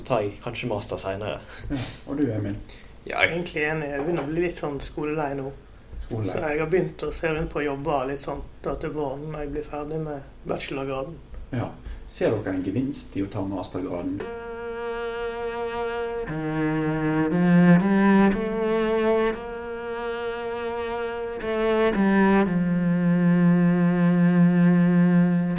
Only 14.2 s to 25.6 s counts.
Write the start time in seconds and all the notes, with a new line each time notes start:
14.20 A#3
16.28 D#3
17.31 F3
17.80 G3
18.33 A3
19.33 A#3
21.41 A3
21.95 G3
22.46 F3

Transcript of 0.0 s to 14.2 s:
tar jeg kanskje master seinere. Ja. Og du, Emil? Ja, jeg er egentlig enig. Jeg begynner å bli litt sånn skolelei nå. Så jeg har begynt å se rundt på å jobbe litt sånn da til våren når jeg blir ferdig med bachelorgraden. Ja. Ser dere en gevinst i å ta mastergraden